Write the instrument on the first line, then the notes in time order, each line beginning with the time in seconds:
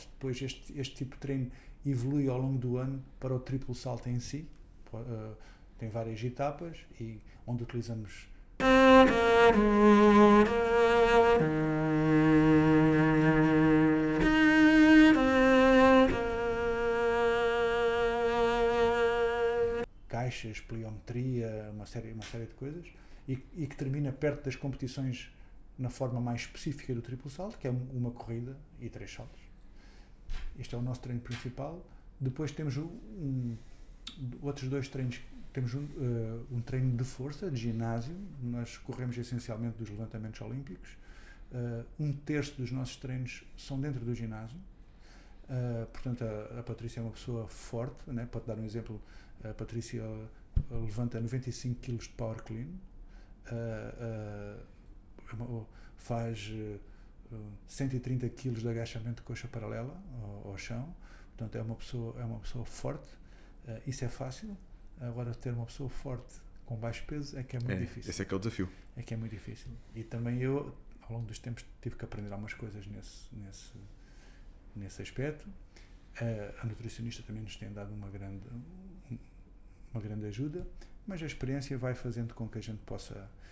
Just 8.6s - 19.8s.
cello
8.60 C4
9.09 A#3
9.53 G#3
10.46 A#3
11.39 D#3
14.22 D#4
15.14 C4
16.10 A#3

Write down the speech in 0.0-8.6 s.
Depois este, este tipo de treino evolui ao longo do ano para o triplo salto em si. Tem várias etapas e onde utilizamos